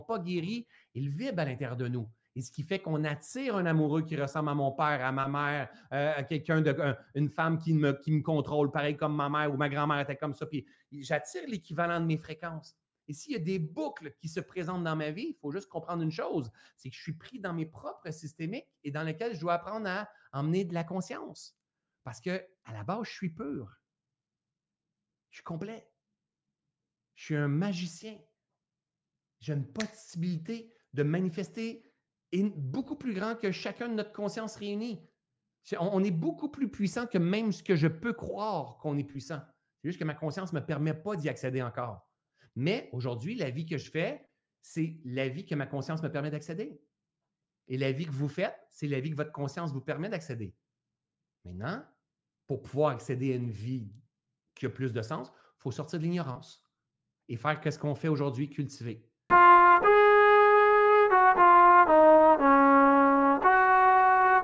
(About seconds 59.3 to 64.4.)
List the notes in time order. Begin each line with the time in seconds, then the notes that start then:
59.30 F4
59.83 G#4
61.10 F#4
61.36 F4
61.87 D#4
62.38 C#4
63.43 F#4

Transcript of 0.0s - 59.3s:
pas guéris, ils vivent à l'intérieur de nous. Et ce qui fait qu'on attire un amoureux qui ressemble à mon père, à ma mère, euh, à quelqu'un de une femme qui me, qui me contrôle, pareil comme ma mère ou ma grand-mère était comme ça. Puis j'attire l'équivalent de mes fréquences. Et s'il y a des boucles qui se présentent dans ma vie, il faut juste comprendre une chose, c'est que je suis pris dans mes propres systémiques et dans lesquels je dois apprendre à emmener de la conscience. Parce que à la base, je suis pur. Je suis complet. Je suis un magicien. J'ai une possibilité de manifester beaucoup plus grand que chacun de notre conscience réunie. On est beaucoup plus puissant que même ce que je peux croire qu'on est puissant. C'est juste que ma conscience ne me permet pas d'y accéder encore. Mais aujourd'hui, la vie que je fais, c'est la vie que ma conscience me permet d'accéder. Et la vie que vous faites, c'est la vie que votre conscience vous permet d'accéder. Maintenant, pour pouvoir accéder à une vie qui a plus de sens, il faut sortir de l'ignorance et faire ce qu'on fait aujourd'hui, cultiver,